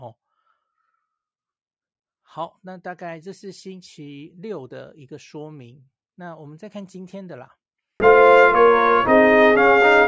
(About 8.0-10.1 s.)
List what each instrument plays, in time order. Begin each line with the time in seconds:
8.00 tuba A3, trombone F4, horn C5, trumpet F5
8.50 tuba A#3, horn A#4, trumpet C#5
9.05 tuba C4, trombone D#4, horn G#4, trumpet D#5
9.55 trombone C#4, tuba C#4, trumpet F5
9.82 trombone D#4